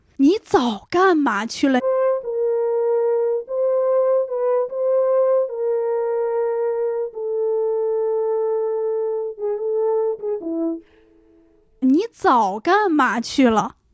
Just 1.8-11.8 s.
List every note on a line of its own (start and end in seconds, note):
1.80 2.21 C5
2.23 3.46 A#4
3.47 4.28 C5
4.28 4.68 B4
4.69 5.49 C5
5.49 7.12 A#4
7.13 9.37 A4
9.37 9.57 G#4
9.57 10.19 A4
10.19 10.39 G#4
10.40 10.81 E4